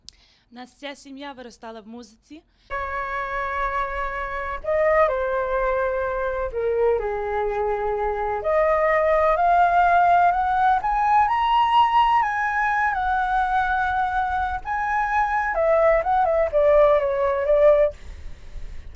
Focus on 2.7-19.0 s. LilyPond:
\new Staff \with { instrumentName = "flute" } { \time 4/4 \tempo 4 = 126 cis''1 | dis''4 c''2. | ais'4 gis'2. | dis''2 f''2 |
fis''4 gis''4 ais''2 | gis''4. fis''2~ fis''8~ | fis''4 gis''2 e''4 | fis''8 e''8 d''4 cis''4 d''4 | }